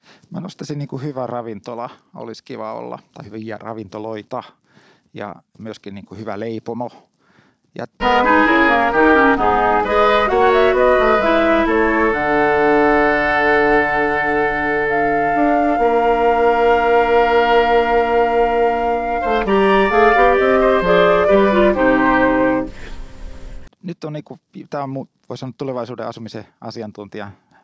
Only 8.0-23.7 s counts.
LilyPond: <<
  \new Staff \with { instrumentName = "flute" } { \time 4/4 \tempo 4 = 131 b'4 ais'2 gis'4 | dis''4 fis''8 e''8 dis''4 e''4 | cis''4 fis''2.~ | fis''2. f''4~ |
f''1~ | f''1~ | f''4 ais''4 f''4 dis''4 | d''2 c''2 | }
  \new Staff \with { instrumentName = "oboe" } { \time 4/4 ais'8 gis'4. g'4 dis'4 | b'4 cis''4 b'2 | a'1~ | a'1~ |
a'4 ais'2.~ | ais'1~ | ais'8 c''8 d''2~ d''8 c''8~ | c''4 b'4 g'2 | }
  \new Staff \with { instrumentName = "clarinet" } { \time 4/4 b8 dis'8 e'8 ais8 dis'8 cis'8 b4 | gis'4 fis'2 e'4~ | e'4 d'2.~ | d'1~ |
d'1~ | d'1~ | d'4 g'4 gis'8 g'4. | gis'4 g'8 f'8 dis'2 | }
  \new Staff \with { instrumentName = "bassoon" } { \time 4/4 gis4 cis4 dis4 gis,4 | gis4 ais4 b8 a8 gis4 | a4 d2.~ | d1 |
d'4 ais2.~ | ais1~ | ais8 a8 g4 a8 b8 c'4 | f4 g4 c2 | }
>>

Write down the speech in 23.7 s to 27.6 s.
nyt on, niin kuin, tämä on, voi sanoa tulevaisuuden asumisen asiantuntija